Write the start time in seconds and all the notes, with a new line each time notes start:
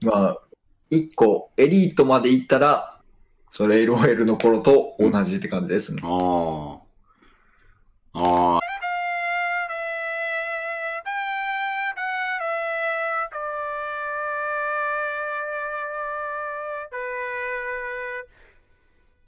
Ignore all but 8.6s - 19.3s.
8.60 F5
8.68 G5
8.81 F5
9.68 E5
11.05 G5
11.96 F#5
12.40 E5
13.32 D5
16.91 B4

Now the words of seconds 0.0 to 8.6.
まあ、一個、エリートまで行ったら、それ LOL の頃と同じって感じですね。ああ。